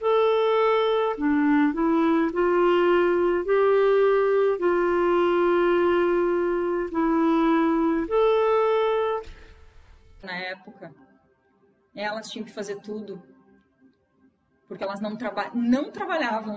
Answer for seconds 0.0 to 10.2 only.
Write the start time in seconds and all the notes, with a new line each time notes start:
0.00 A4
1.17 D4
1.73 E4
2.32 F4
3.45 G4
4.58 F4
6.91 E4
8.07 A4